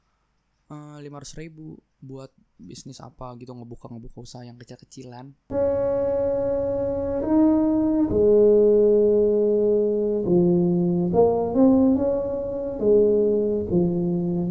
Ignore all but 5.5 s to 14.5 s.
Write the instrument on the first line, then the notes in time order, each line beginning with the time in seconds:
tuba
5.50 C#4
7.22 D#4
8.09 G#3
10.25 F3
11.13 A#3
11.54 C4
11.95 C#4
12.79 G#3
13.71 F3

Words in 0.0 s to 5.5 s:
eh, lima ratus ribu buat bisnis apa gitu ngebuka ngebuka usaha yang kecil-kecilan